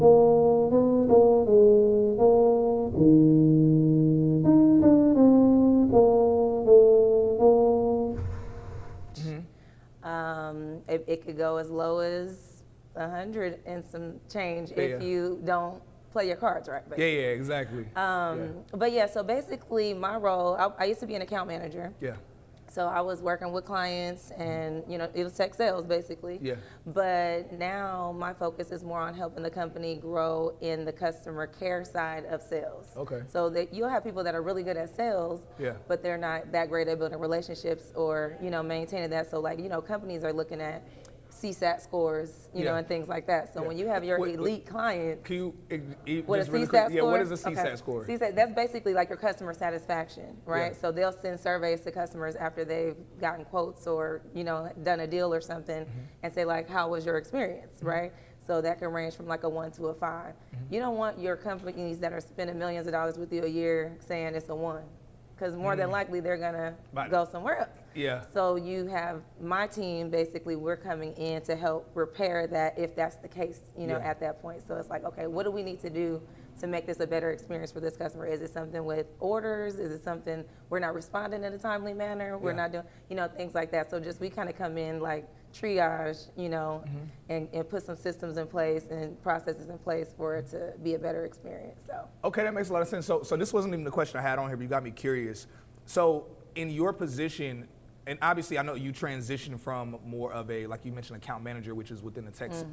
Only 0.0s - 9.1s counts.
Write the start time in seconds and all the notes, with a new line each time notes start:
0.00 A#3
0.71 B3
1.08 A#3
1.45 G#3
2.18 A#3
2.96 D#3
4.44 D#4
4.81 D4
5.14 C4
5.92 A#3
6.65 A3
7.38 A#3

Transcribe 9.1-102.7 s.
Mm-hmm. Um, it, it could go as low as 100 and some change if you don't play your cards right. Yeah, basically. yeah, exactly. Um, But yeah, so basically my role, I, I used to be an account manager. yeah. So I was working with clients and, mm-hmm. you know, it was tech sales basically. Yeah. But now my focus is more on helping the company grow in the customer care side of sales. Okay. So that you'll have people that are really good at sales, Yeah. but they're not that great at building relationships or, you know, maintaining that. So like, you know, companies are looking at CSAT scores, you know, and things like that. So Yeah. when you have your What- what- elite clients, Can you what a really CSAT quick- score? Yeah, what is a CSAT Okay. score? CSAT, that's basically like your customer satisfaction, right? Yeah. So they'll send surveys to customers after they've gotten quotes or, you know, done a deal or something Mm-hmm. and say like, how was your experience, right? So that can range from like a one to a 5 Mm-hmm. You don't want your companies that are spending millions of dollars with you a year saying it's a one. Because more than likely they're gonna Mm-hmm. Go somewhere else. Yeah. So you have my team basically we're coming in to help repair that if that's the case, you know, Yeah. at that point. So it's like, okay, what do we need to do to make this a better experience for this customer? Is it something with orders? Is it something we're not responding in a timely manner? We're Yeah. not doing, you know, things like that. So just we kind of come in like triage, you know, mm-hmm. and, and put some systems in place and processes in place for it to be a better experience. So okay, that makes a lot of sense. So so this wasn't even the question I had on here, but you got me curious. So in your position, and obviously I know you transitioned from more of a like you mentioned account manager, which is within the tech mm-hmm.